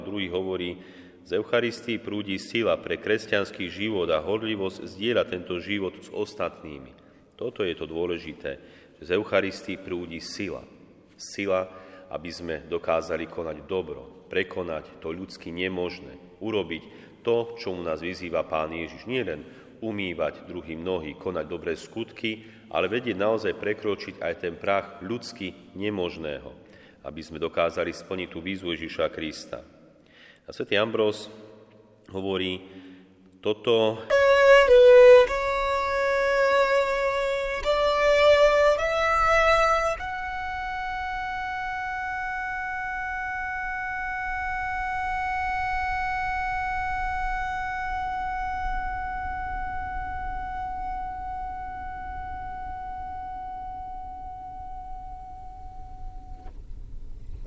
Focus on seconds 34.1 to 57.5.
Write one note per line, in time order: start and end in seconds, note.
34.10 34.68 C#5
34.68 35.27 B4
35.27 37.62 C#5
37.63 38.78 D5
38.78 39.96 E5
39.99 56.46 F#5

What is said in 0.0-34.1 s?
II hovorí, z Eucharistii prúdi sila pre kresťanský život a horlivosť zdieľa tento život s ostatnými. Toto je to dôležité, že z Eucharistii prúdi sila. Sila, aby sme dokázali konať dobro, prekonať to ľudsky nemožné, urobiť to, čomu nás vyzýva Pán Ježiš. Nie len umývať druhým nohy, konať dobré skutky, ale vedieť naozaj prekročiť aj ten prach ľudsky nemožného aby sme dokázali splniť tú výzvu Ježiša Krista. A svätý Ambrós hovorí, toto